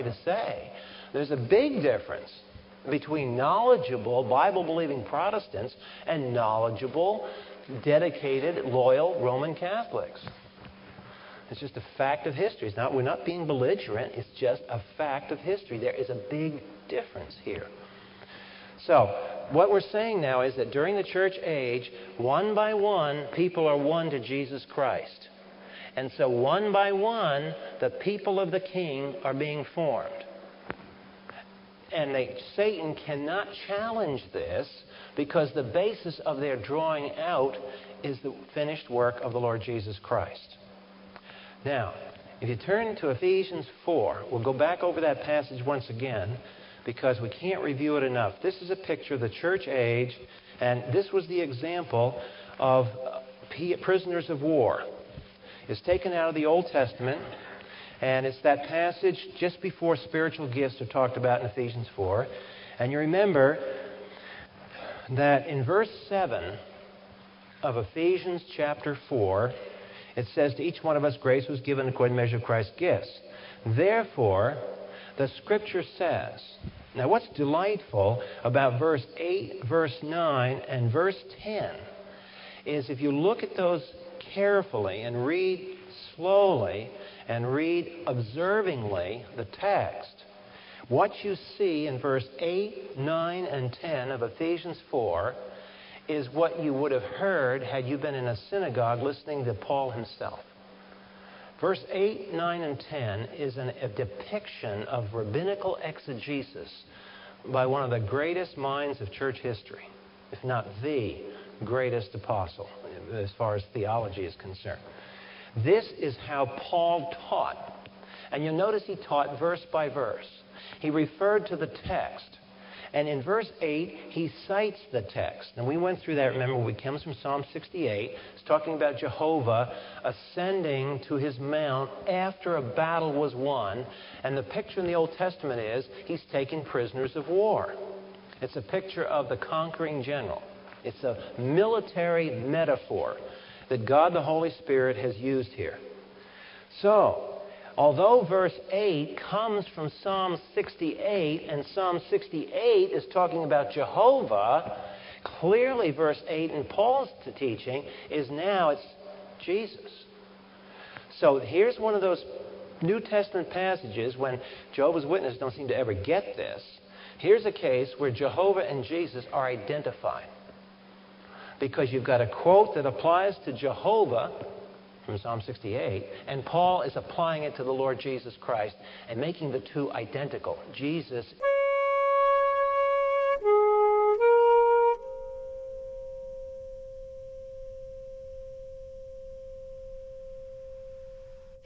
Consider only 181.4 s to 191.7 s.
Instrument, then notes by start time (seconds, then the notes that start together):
saxophone
181.40 C#5
183.40 G#4
184.17 A#4
184.96 C5